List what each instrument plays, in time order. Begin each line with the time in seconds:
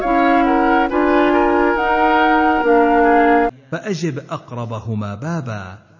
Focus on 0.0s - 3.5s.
0.00 bassoon C#4, clarinet E4, oboe C#5, flute F5
0.43 oboe A#4, flute F#5
0.89 bassoon D4, clarinet F4, oboe B4, flute G#5
1.33 oboe A#4
1.74 bassoon D#4, clarinet D#4, flute F#5
2.62 bassoon A#3, clarinet D4, flute F5
3.03 oboe G#4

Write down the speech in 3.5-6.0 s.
فأجب أقربهما بابا